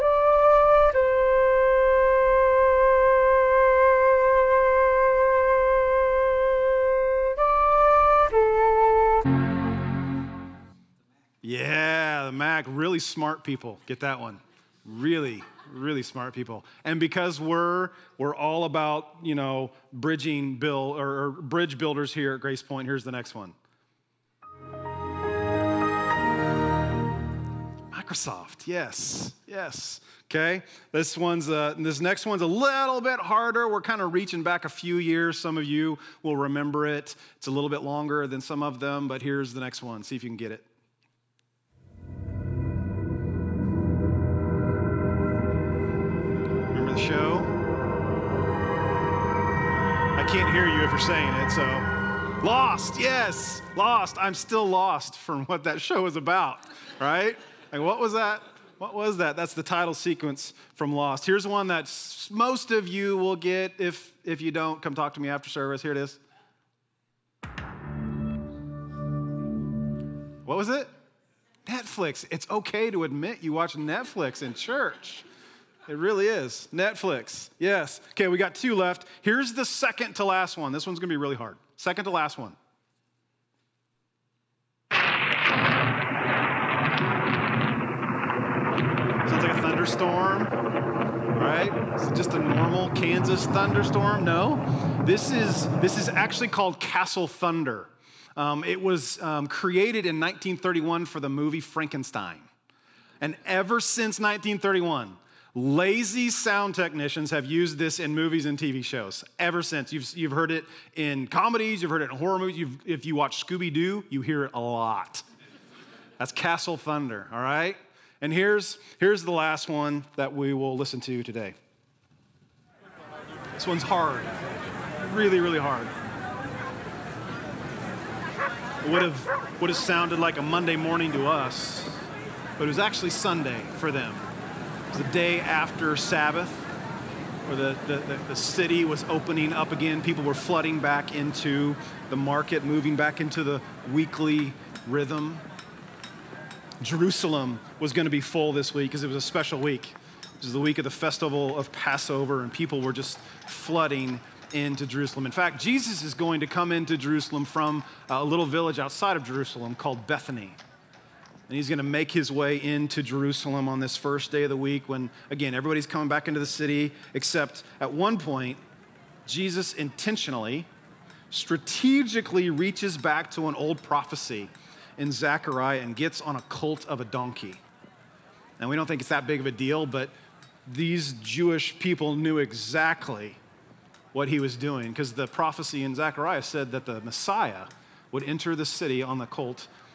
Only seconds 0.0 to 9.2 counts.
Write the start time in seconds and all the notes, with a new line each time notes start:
0.00 D5
0.93 C5
7.36 D5
8.31 A4